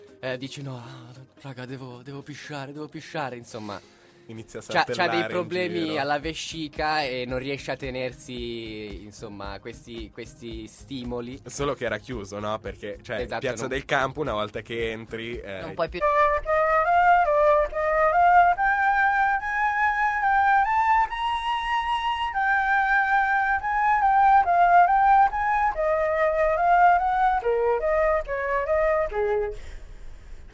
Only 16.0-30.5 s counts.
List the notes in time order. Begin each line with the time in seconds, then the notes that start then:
16.00 D5
16.45 D#5
16.85 F5
17.25 D5
17.72 D#5
18.12 F5
18.57 G5
19.40 G#5
20.22 G5
20.64 A5
21.09 A#5
22.33 G5
23.60 G#5
24.01 G5
24.44 F5
24.86 G5
25.31 G#5
25.75 D#5
26.56 F5
26.98 F#5
27.42 A#4
27.80 D#5
28.26 C#5
28.65 D#5
29.11 G#4